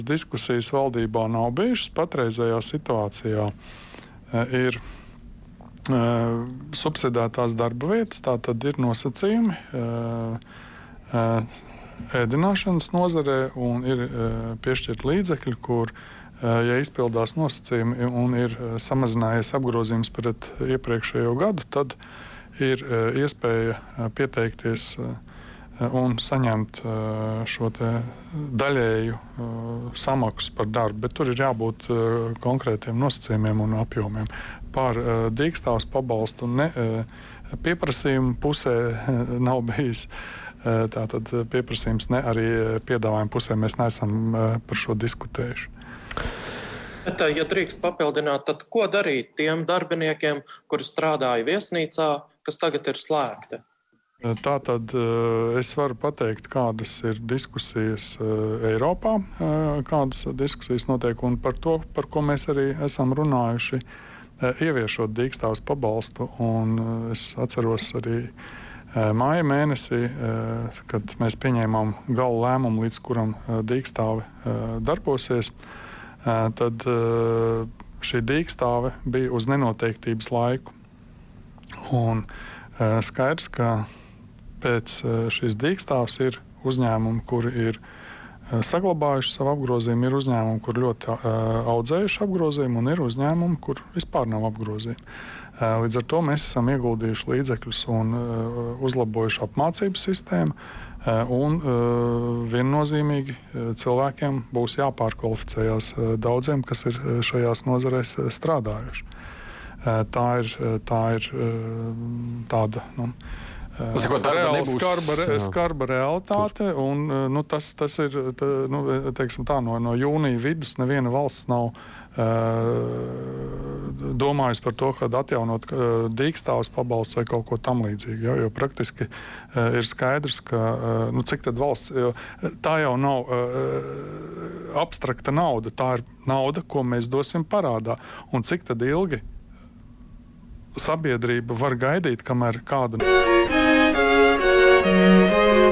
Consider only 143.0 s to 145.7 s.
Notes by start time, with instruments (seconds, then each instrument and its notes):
143.00 cello A#3, viola F#4, violin C#5 F#5
143.25 viola F4, violin A#5
143.47 cello C4, viola D#4, violin D#5 G#5
143.93 cello C#4, viola G#4, violin C#5 F5
144.39 cello A#3, viola F#4, violin F#5
144.82 cello F#3, viola A#4, violin D#5
145.28 cello G#3, viola G#4, violin C5
145.51 viola F#4